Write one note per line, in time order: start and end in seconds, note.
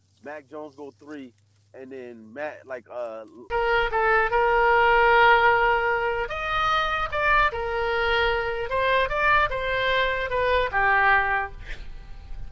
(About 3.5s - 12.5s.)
3.50 3.90 A#4
3.91 4.30 A4
4.30 6.28 A#4
6.28 7.08 D#5
7.11 7.51 D5
7.51 8.69 A#4
8.69 9.09 C5
9.09 9.49 D5
9.50 10.30 C5
10.30 10.70 B4
10.71 11.51 G4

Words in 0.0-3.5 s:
Mac Jones go three, and then Matt like uh,